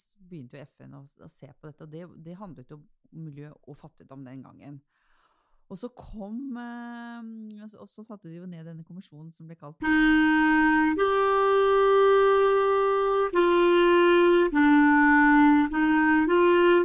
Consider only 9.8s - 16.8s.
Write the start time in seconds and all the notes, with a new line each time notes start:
9.82 D#4
10.96 G4
13.32 F4
14.51 D4
15.69 D#4
16.27 F4